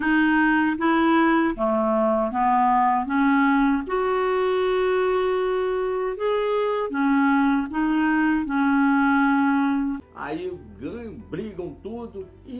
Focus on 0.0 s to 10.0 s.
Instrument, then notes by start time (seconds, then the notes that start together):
clarinet
0.00 D#4
0.78 E4
1.56 A3
2.31 B3
3.05 C#4
3.86 F#4
6.16 G#4
6.90 C#4
7.70 D#4
8.45 C#4